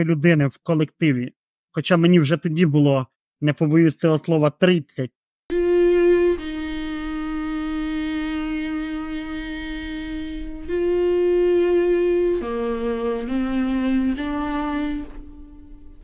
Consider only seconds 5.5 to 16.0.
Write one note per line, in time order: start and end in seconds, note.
5.50 6.37 F4
6.38 10.68 D#4
10.68 12.41 F4
12.41 13.27 A#3
13.27 14.14 C4
14.17 15.04 D4